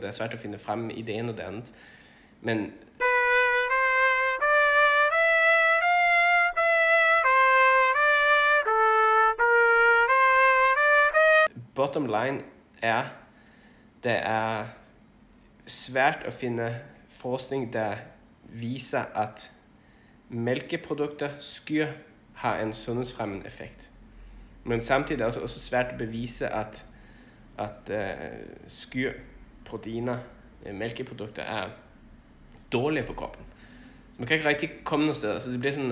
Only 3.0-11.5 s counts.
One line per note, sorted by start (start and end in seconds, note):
3.00 3.69 B4
3.69 4.40 C5
4.40 5.10 D5
5.10 5.81 E5
5.81 6.51 F5
6.56 7.24 E5
7.24 7.93 C5
7.93 8.64 D5
8.66 9.36 A4
9.38 10.08 A#4
10.08 10.75 C5
10.75 11.10 D5
11.13 11.47 D#5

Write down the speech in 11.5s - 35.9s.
bottom line er, det er svært at finde forskning, der viser, at mælkeprodukter, skyr, har en sundhedsfremmende effekt. Men samtidig er det også svært at bevise, at, at uh, skyr, proteiner, uh, mælkeprodukter er dårlige for kroppen. Så man kan ikke rigtig komme nogen steder, så det bliver sådan,